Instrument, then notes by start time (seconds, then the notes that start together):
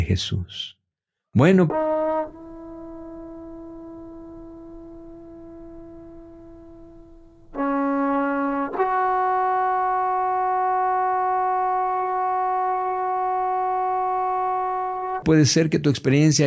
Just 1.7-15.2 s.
trombone
1.70 D#4
2.26 E4
7.53 C#4
8.77 F#4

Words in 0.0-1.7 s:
Jesús. Bueno,